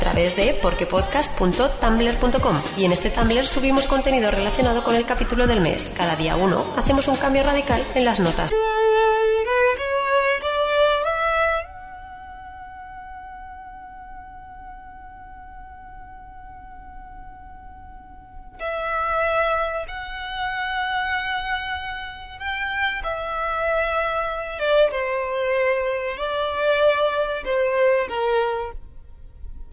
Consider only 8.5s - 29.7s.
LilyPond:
\new Staff \with { instrumentName = "violin" } { \time 4/4 \tempo 4 = 95 a'4. b'8 cis''4 d''4 | e''4 fis''2.~ | fis''1~ | fis''1 |
e''2 fis''2~ | fis''2 g''4 e''4~ | e''4. d''8 c''2 | d''2 c''4 ais'4 | }